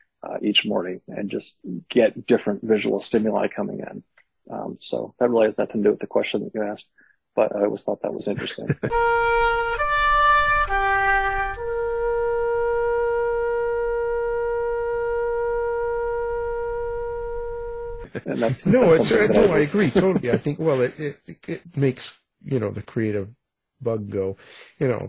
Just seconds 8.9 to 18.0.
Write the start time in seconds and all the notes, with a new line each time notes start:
8.90 A#4
9.78 D5
10.67 G4
11.57 A#4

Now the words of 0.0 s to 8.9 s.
uh, each morning, and just get different visual stimuli coming in. Um, so that really has nothing to do with the question that you asked, but I always thought that was interesting.